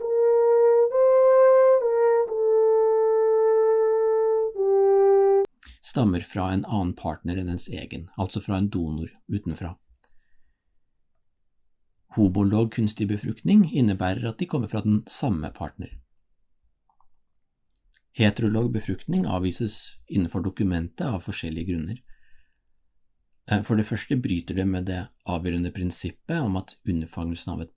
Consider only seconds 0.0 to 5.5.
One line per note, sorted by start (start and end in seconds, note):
0.00 0.90 A#4
0.90 1.81 C5
1.81 2.26 A#4
2.27 4.55 A4
4.55 5.45 G4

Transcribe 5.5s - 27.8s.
stammer fra en annen partner enn ens egen, altså fra en donor utenfra. Hobolog kunstig befruktning innebærer at de kommer fra den samme partner. Heterolog befruktning avvises innenfor dokumentet av forskjellige grunner. Eh, for det første bryter det med det avgjørende prinsippet om at unnfangelsen av et